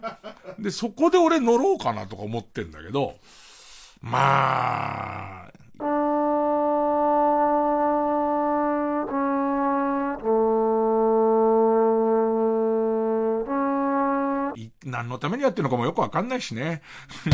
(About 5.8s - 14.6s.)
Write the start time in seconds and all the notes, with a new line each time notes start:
5.80 D4
9.09 C#4
10.19 A3
13.45 C#4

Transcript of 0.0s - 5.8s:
で、そこで俺乗ろうかなとか思ってんだけど、まあ、